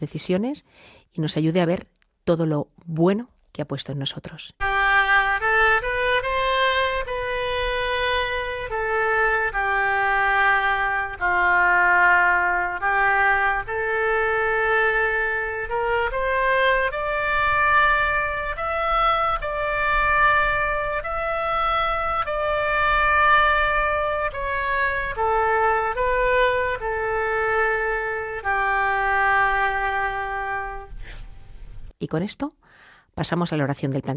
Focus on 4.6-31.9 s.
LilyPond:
\new Staff \with { instrumentName = "oboe" } { \time 4/4 \tempo 4 = 73 g'4 a'8 b'8 c''4 b'4~ | b'4 a'4 g'2 | f'2 g'4 a'4~ | a'4. ais'8 c''4 d''4~ |
d''4 e''4 d''2 | e''4. d''2~ d''8 | cis''4 a'4 b'4 a'4~ | a'4 g'2. | }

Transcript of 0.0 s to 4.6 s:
decisiones y nos ayude a ver todo lo bueno que ha puesto en nosotros.